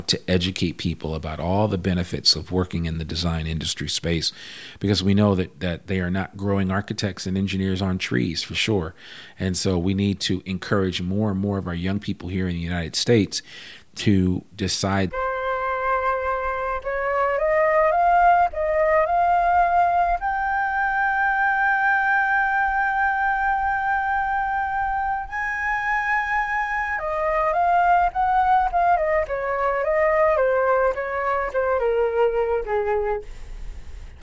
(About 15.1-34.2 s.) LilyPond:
\new Staff \with { instrumentName = "flute" } { \time 4/4 \tempo 4 = 106 c''2. cis''4 | dis''4 f''4 dis''4 f''4~ | f''4 g''2.~ | g''1~ |
g''2 gis''2~ | gis''4 dis''4 f''4 fis''4 | f''8 dis''8 cis''4 dis''4 c''4 | cis''4 c''8 ais'4. gis'4 | }